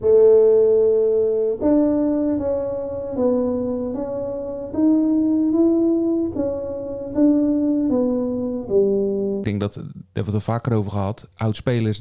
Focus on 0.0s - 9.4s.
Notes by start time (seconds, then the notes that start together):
0.01 A3
1.61 D4
2.38 C#4
3.16 B3
3.93 C#4
4.73 D#4
5.52 E4
6.35 C#4
7.14 D4
7.89 B3
8.68 G3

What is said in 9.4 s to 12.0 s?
denk dat, daar hebben we het al vaker over gehad. Oud-spelers